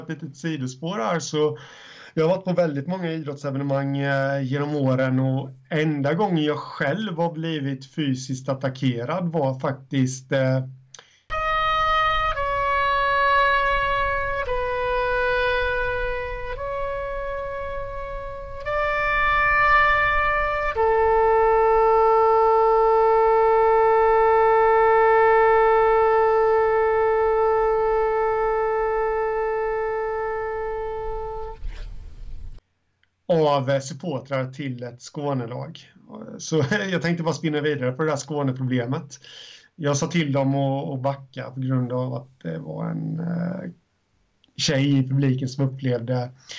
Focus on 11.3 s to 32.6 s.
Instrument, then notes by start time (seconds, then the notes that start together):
oboe
11.30 D#5
12.35 C#5
14.46 B4
16.56 C#5
18.64 D5
20.75 A4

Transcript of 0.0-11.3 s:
ett litet sidospår här så jag har varit på väldigt många idrottsevenemang genom åren och enda gången jag själv har blivit fysiskt attackerad var faktiskt eh,